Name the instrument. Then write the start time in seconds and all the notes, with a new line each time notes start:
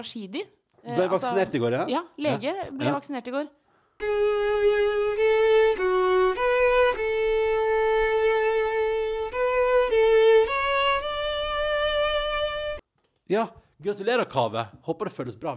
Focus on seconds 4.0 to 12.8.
violin
4.00 G#4
5.17 A4
5.78 F#4
6.36 B4
6.96 A4
9.32 B4
9.90 A4
10.47 C#5
11.01 D5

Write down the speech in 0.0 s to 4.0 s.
Rashidi. eh, Ble vaksinert i går, ja? Ja, lege ble Ja. vaksinert i går.